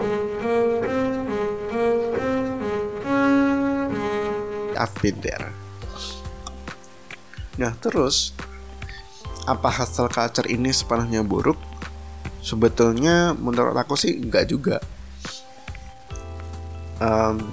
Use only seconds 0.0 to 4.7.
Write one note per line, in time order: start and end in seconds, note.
0.00 0.40 G#3
0.40 0.84 A#3
0.85 1.28 C4
1.28 1.70 G#3
1.70 2.14 A#3
2.17 2.60 C4
2.60 3.03 G#3
3.03 3.90 C#4
3.91 4.75 G#3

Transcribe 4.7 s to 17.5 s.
have been there. Nah, terus apa hustle culture ini sepenuhnya buruk? Sebetulnya menurut aku sih enggak juga. um,